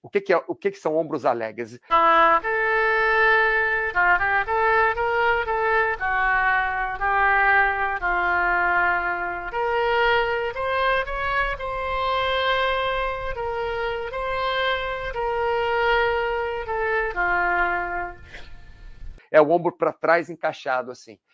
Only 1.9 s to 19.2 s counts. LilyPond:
\new Staff \with { instrumentName = "oboe" } { \time 4/4 \tempo 4 = 118 e'4 a'2. | f'8 g'8 a'4 ais'4 a'4 | fis'2 g'2 | f'2. ais'4~ |
ais'4 c''4 cis''4 c''4~ | c''2~ c''8 ais'4. | c''2 ais'2~ | ais'4 a'4 f'2 | }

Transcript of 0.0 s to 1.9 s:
O que, que é, o que, que são ombros alegres?